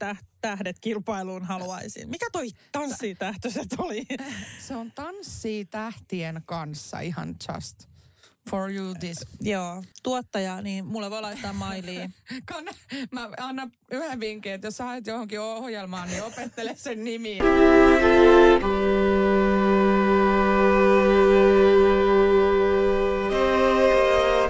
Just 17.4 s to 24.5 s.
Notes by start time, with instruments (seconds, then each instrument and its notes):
17.40 cello C4, viola E4, violin G4 E5
18.00 viola F4, violin A4
18.60 cello G3, viola G4, violin B4 D5
23.29 cello C4, violin C5 D#5
23.92 cello A#3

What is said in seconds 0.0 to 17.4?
täh- tähdet kilpailuun haluaisin. Mikä toi tanssii tähtöset oli? Se on tanssii tähtien kanssa ihan just for you this. Joo, tuottaja, niin mulle voi laittaa mailiin. Kann, mä annan yhden vinkin, että jos sä haet johonkin ohjelmaan, niin opettele sen nimi